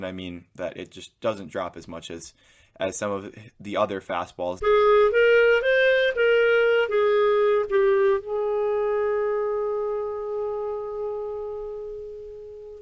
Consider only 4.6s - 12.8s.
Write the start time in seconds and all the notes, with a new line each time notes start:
4.62 G#4
5.11 A#4
5.62 C5
6.15 A#4
6.88 G#4
7.69 G4
8.20 G#4